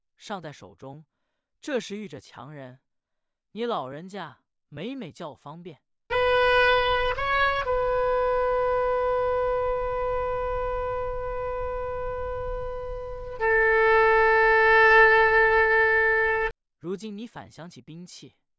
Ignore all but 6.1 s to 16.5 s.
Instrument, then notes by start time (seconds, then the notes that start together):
oboe
6.10 B4
7.16 C#5
7.65 B4
13.39 A4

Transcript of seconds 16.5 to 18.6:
如今你反想起兵器，